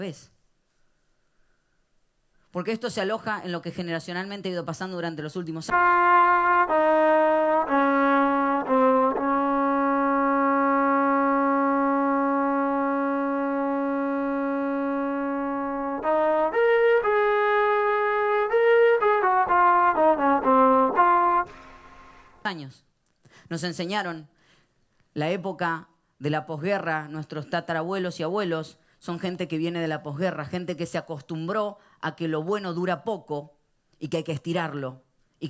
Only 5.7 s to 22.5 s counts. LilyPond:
\new Staff \with { instrumentName = "trombone" } { \time 4/4 \tempo 4 = 122 f'2 dis'2 | cis'2 c'4 cis'4~ | cis'1~ | cis'1~ |
cis'1~ | cis'4 dis'4 ais'4 gis'4~ | gis'2 ais'4 gis'8 fis'8 | f'4 dis'8 cis'8 c'4 f'4 | }